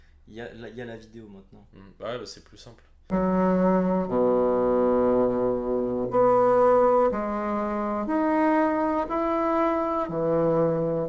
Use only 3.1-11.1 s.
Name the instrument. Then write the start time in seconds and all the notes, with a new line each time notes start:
bassoon
3.10 F#3
4.08 B2
6.10 B3
7.11 G#3
8.06 D#4
9.09 E4
10.08 E3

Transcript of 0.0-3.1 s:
il y a, la- il y a la vidéo maintenant. Mm. Ouais, bah, c'est plus simple.